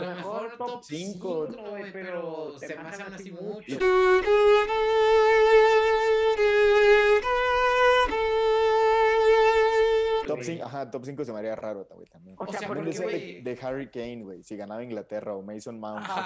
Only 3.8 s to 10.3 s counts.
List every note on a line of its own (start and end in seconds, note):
3.80 4.22 F#4
4.24 4.67 G#4
4.67 6.36 A4
6.36 7.22 G#4
7.22 8.08 B4
8.09 10.24 A4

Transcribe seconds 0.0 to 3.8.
A lo mejor top 5, pero se me hacen así mucho.